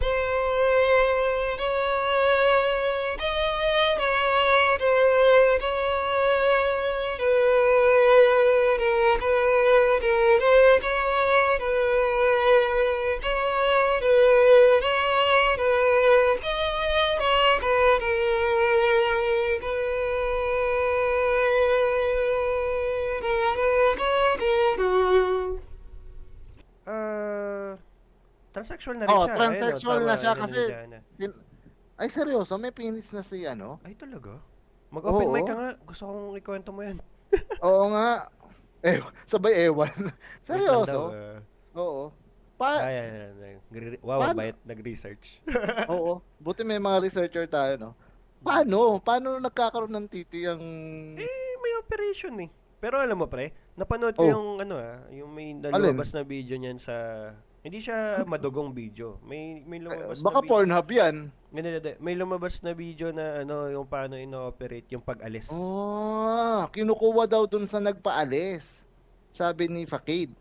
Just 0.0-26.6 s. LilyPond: \new Staff \with { instrumentName = "violin" } { \time 4/4 \tempo 4 = 75 c''2 cis''2 | dis''4 cis''4 c''4 cis''4~ | cis''4 b'2 ais'8 b'8~ | b'8 ais'8 c''8 cis''4 b'4.~ |
b'8 cis''4 b'4 cis''4 b'8~ | b'8 dis''4 cis''8 b'8 ais'4.~ | ais'8 b'2.~ b'8~ | b'4 ais'8 b'8 cis''8 ais'8 fis'4 | }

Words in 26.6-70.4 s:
Uh, transsexual na rin Oh, siya. transsexual Ayun, oh, na tama, siya kasi-. Tin- Ay, seryoso, may penis na si ano? Ay, talaga? Mag-open Oo. mic ka nga. Gusto kong ikwento mo yan. Oo nga. Eh, sabay ewan. Wait lang daw, Seryoso? ah. Oo. Pa Ay, ay, ay, ay. Nagre- Wow, Paano? bayat nag-research. Oo. Buti may mga researcher tayo, no? Paano? Paano nagkakaroon ng titi ang... eh, may operation eh. Pero alam mo pre, napanood ko Oh. yung ano ah, yung may nalabas na video niyan sa hindi siya madugong video. May may lumabas Baka na video. Pornhub yan. May lumabas na video na ano, yung paano ino-operate yung pag-alis. Oh, kinukuha daw dun sa nagpaalis. Sabi ni Fakid.